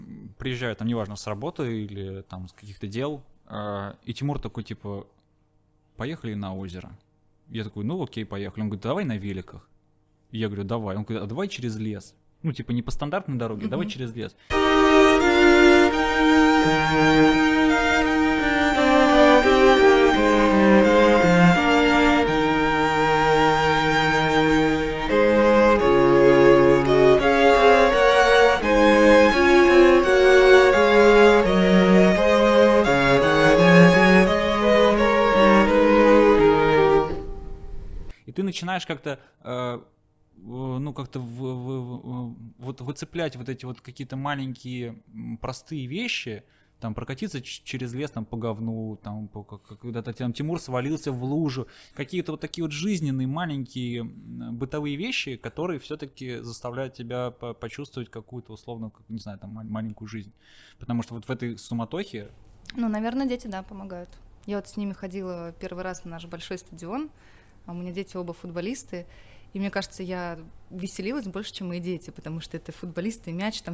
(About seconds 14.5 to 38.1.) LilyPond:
<<
  \new Staff \with { instrumentName = "violin" } { \time 4/4 \tempo 4 = 85 dis''4 f''4 g''2~ | g''8 f''8 g''2.~ | g''4 f''2 g''4~ | g''2. c''4 |
cis''4. dis''8 f''4 fis''4 | gis''2 fis''4 f''4 | dis''2 f''8 fis''8 gis''4 | dis''4 cis''4 b'4 ais'4 | }
  \new Staff \with { instrumentName = "violin" } { \time 4/4 ais'1~ | ais'2 d''4 g'4 | c''2 ais'2~ | ais'2. gis'4~ |
gis'2 cis''2 | c''4 cis''2.~ | cis''4 c''4 cis''2~ | cis''8 b'8 ais'4. gis'4 g'8 | }
  \new Staff \with { instrumentName = "viola" } { \time 4/4 g'4 f'4 dis'2~ | dis'2 d'4 dis'4~ | dis'2 d'4 dis'4~ | dis'1 |
f'4. fis'8 gis'4 ais'4 | dis'4 f'4 fis'4 gis'4 | ais'4 gis'2.~ | gis'4 ais'8 dis'2~ dis'8 | }
  \new Staff \with { instrumentName = "cello" } { \time 4/4 dis'4 d'4 dis'4 dis4 | dis'4. d'8 c'8 b8 c'8 ais8 | gis8 g8 gis8 f8 ais4 dis4~ | dis2. gis4 |
cis2 cis'8 c'8 ais4 | gis4 cis'8 c'8 ais4 gis4 | fis4 gis4 cis8 dis8 f8 fis8 | gis4. g8 gis4 dis4 | }
>>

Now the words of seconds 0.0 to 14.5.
приезжаю, там, неважно, с работы или там с каких-то дел, э, и Тимур такой, типа, поехали на озеро. Я такой, ну окей, поехали. Он говорит, давай на великах. Я говорю, давай. Он говорит, а давай через лес. Ну, типа, не по стандартной дороге, а давай через лес.